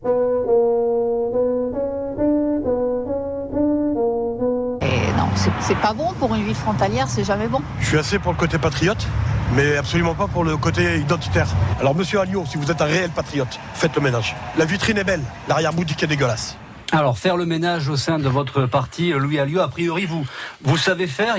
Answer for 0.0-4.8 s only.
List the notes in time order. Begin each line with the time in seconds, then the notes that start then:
0.04 B3
0.46 A#3
1.32 B3
1.73 C#4
2.17 D4
2.64 B3
3.05 C#4
3.52 D4
3.95 A#3
4.39 B3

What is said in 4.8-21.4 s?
Et non, c'est- c'est pas bon pour une ville frontalière, c'est jamais bon. Je suis assez pour le côté patriote, mais absolument pas pour le côté identitaire. Alors, monsieur Alliot, si vous êtes un réel patriote, faites le ménage. La vitrine est belle, l'arrière-boutique est dégueulasse. Alors, faire le ménage au sein de votre parti, Louis Alliot, a priori, vous, vous savez faire.